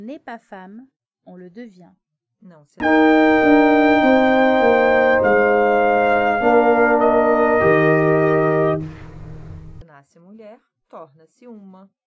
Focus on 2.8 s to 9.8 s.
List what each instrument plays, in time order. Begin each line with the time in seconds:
2.80 tuba D#4, trombone D#4, horn A#4, trumpet G5
3.42 tuba D4
4.02 tuba C4, horn C5
4.59 tuba A#3
5.23 tuba G#3, trumpet F5
6.40 tuba A#3, trombone D4, horn A#4
7.00 trumpet D#5
7.59 tuba D#3, trombone G4